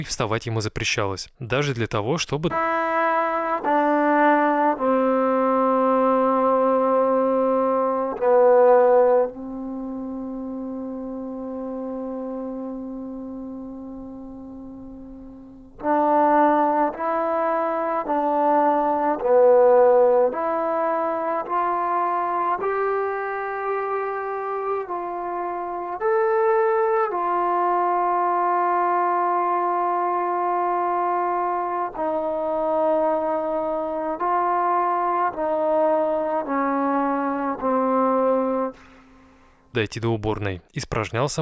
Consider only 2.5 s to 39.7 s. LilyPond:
\new Staff \with { instrumentName = "trombone" } { \time 4/4 \tempo 4 = 53 e'4 d'4 c'2~ | c'4 b4 c'2~ | c'2.~ c'8. d'16~ | d'8. e'4 d'4 b4 e'16~ |
e'8. f'4 g'2 f'16~ | f'8. a'4 f'2~ f'16~ | f'2 dis'2 | f'4 dis'4 cis'4 c'4 | }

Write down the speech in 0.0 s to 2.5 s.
вставать ему запрещалось, даже для того, чтобы